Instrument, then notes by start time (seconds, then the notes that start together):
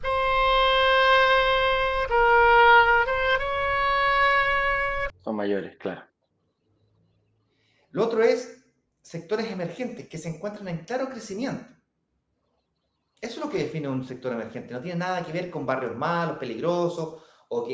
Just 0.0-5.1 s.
oboe
0.03 C5
2.09 A#4
3.06 C5
3.38 C#5